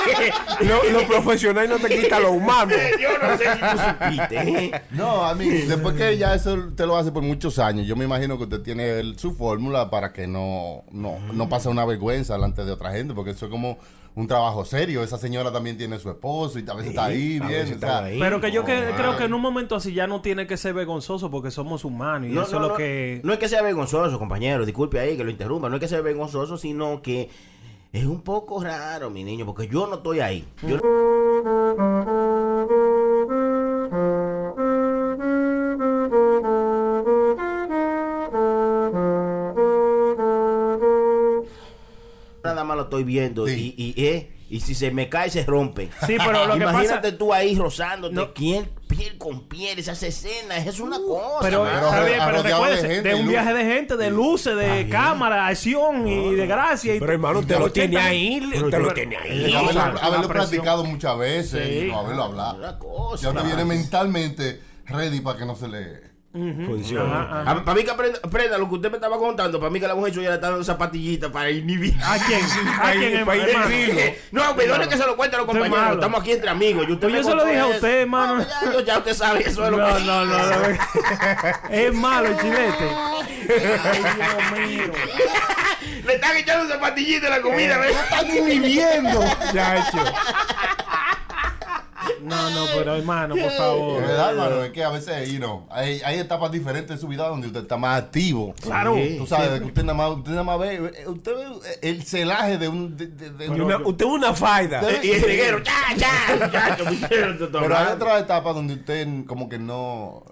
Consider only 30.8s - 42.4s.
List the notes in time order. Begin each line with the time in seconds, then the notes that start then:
30.80 A#3
31.43 A3
31.77 G3
32.04 A3
32.66 A#3
33.26 C4
33.90 F3
34.56 C4
35.17 C#4
35.77 C4
36.10 A#3
36.41 A3
37.03 A#3
37.37 F4
37.68 D#4
38.31 A3
38.91 F3
39.54 A#3
40.16 A3
40.79 A#3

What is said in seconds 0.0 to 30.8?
Lo, lo profesional no te quita lo humano. yo no sé si tú supiste. ¿eh? No, a mí, después que ya eso usted lo hace por muchos años, yo me imagino que usted tiene el- su fórmula para que no, no, no pase una vergüenza delante de otra gente, porque eso es como un trabajo serio. Esa señora también tiene su esposo y a veces está ahí, bien. o está sea, ahí. pero que yo que- creo que en un momento así ya no tiene que ser vergonzoso porque somos humanos y No, eso no, es lo no, que... no es que sea vergonzoso, compañero, disculpe ahí que lo interrumpa, no es que sea vergonzoso, sino que es un poco raro, mi niño, porque yo no estoy ahí, yo Mm.